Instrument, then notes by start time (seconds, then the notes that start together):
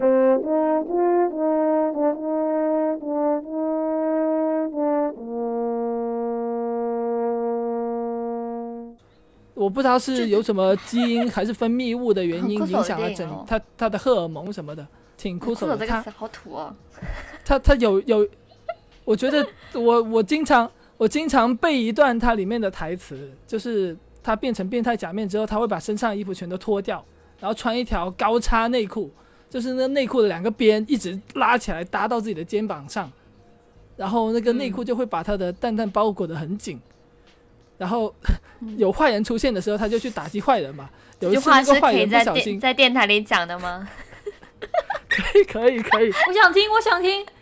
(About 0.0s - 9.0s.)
horn
0.00 C4
0.43 D#4
0.88 F4
1.30 D#4
1.93 D4
2.14 D#4
3.00 D4
3.43 D#4
4.71 D4
5.16 A#3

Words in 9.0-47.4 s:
我不知道是有什么基因还是分泌物的原因影响了整她她的荷尔蒙什么的，挺酷手的。她酷手这个词好土哦。她她有有，我觉得我我经常我经常背一段它里面的台词，就是她变成变态假面之后，她会把身上衣服全都脱掉，然后穿一条高叉内裤。就是那内裤的两个边一直拉起来搭到自己的肩膀上，然后那个内裤就会把他的蛋蛋包裹得很紧，然后有坏人出现的时候，他就去打击坏人嘛。有一次那个坏人不小心，电在电台里讲的吗？可以可以可以，我想听，我想听，